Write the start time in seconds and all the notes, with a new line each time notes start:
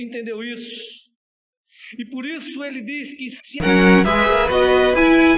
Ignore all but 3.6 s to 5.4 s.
3.60 F#3 C#4 A#4 F#5
4.04 G#3 G#4 B4 E5
4.27 A#3
4.49 B3 F#4 D#5
4.93 E4 G#5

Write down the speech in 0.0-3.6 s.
entendeu isso. E por isso ele diz que se